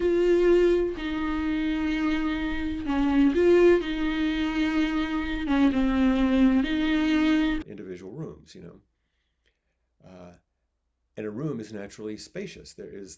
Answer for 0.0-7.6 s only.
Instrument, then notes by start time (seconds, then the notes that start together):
viola
0.00 F4
0.97 D#4
2.86 C#4
3.34 F4
3.81 D#4
5.47 C#4
5.71 C4
6.63 D#4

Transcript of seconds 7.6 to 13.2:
individual rooms, you know. Uh, and a room is naturally spacious. There is